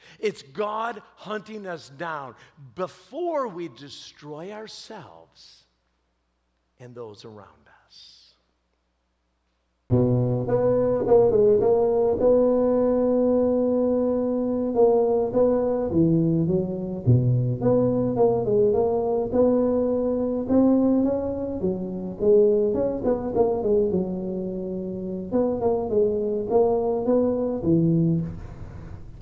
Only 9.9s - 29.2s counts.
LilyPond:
\new Staff \with { instrumentName = "tuba" } { \time 4/4 \tempo 4 = 105 b,4 b4 ais8 gis8 ais4 | b1~ | b8 ais4 b4 e4 fis8~ | fis8 b,4 b4 ais8 gis8 ais8~ |
ais8 b2 c'4 cis'8~ | cis'8 fis4 gis4 cis'8 b8 ais8 | gis8 fis2~ fis8 b8 ais8 | gis4 ais4 b4 e4 | }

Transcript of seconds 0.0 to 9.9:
It's God hunting us down before we destroy ourselves and those around us.